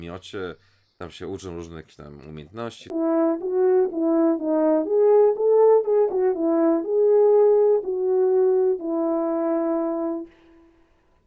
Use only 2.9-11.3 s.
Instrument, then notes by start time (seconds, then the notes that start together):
horn
2.90 E4
3.41 F#4
3.91 E4
4.38 D#4
4.85 G#4
5.36 A4
5.84 G#4
6.10 F#4
6.34 E4
6.83 G#4
7.83 F#4
8.79 E4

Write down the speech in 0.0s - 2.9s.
miocie, tam się uczą różnych tam umiejętności